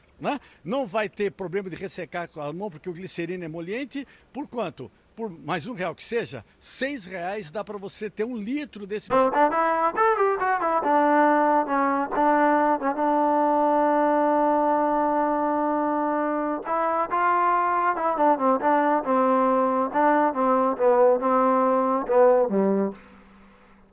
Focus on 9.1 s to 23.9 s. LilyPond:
\new Staff \with { instrumentName = "trombone" } { \time 4/4 \tempo 4 = 139 c'8 d'8 e'4 a'8 g'8 fis'8 e'8 | d'2 cis'4 d'4~ | d'8 cis'8 d'2.~ | d'1~ |
d'4. e'4 f'4.~ | f'8 e'8 d'8 c'8 d'4 c'4~ | c'4 d'4 c'4 b4 | c'2 b4 g4 | }